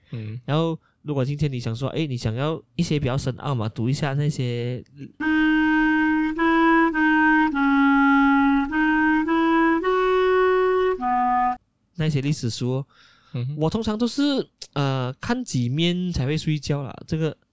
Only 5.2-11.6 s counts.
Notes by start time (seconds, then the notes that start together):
5.20 D#4
6.35 E4
6.92 D#4
7.51 C#4
8.68 D#4
9.24 E4
9.80 F#4
10.97 B3